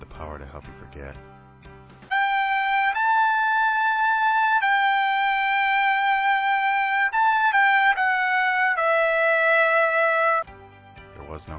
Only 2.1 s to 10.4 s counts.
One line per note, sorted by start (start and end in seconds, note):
2.10 2.93 G5
2.94 4.61 A5
4.61 7.11 G5
7.12 7.53 A5
7.53 7.94 G5
7.96 8.76 F#5
8.76 10.43 E5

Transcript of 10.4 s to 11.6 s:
There was no